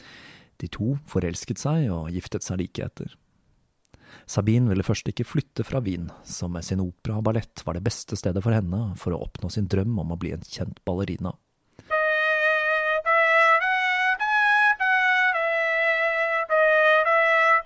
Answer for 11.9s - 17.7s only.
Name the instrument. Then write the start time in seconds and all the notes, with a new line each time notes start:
trumpet
11.90 D#5
13.05 E5
13.60 F#5
14.19 G#5
14.79 F#5
15.33 E5
16.49 D#5
17.04 E5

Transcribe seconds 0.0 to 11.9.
De to forelsket seg og giftet seg like etter. Sabine ville først ikke flytte fra Wien, som med sin opera og ballett var det beste stedet for henne for å oppnå sin drøm om å bli en kjent ballerina.